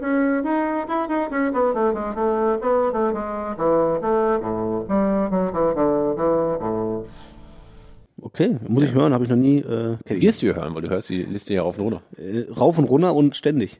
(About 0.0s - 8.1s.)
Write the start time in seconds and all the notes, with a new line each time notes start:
0.00 C#4
0.43 D#4
0.87 E4
1.08 D#4
1.30 C#4
1.52 B3
1.74 A3
1.93 G#3
2.14 A3
2.61 B3
2.92 A3
3.13 G#3
3.57 E3
4.01 A3
4.40 A2
4.88 G3
5.30 F#3
5.52 E3
5.74 D3
6.16 E3
6.59 A2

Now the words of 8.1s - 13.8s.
okay, muss ich hören, habe ich noch nie äh, Wirst du ja hören, weil du hörst die Liste ja rauf und runter. äh, rauf und runter und ständig.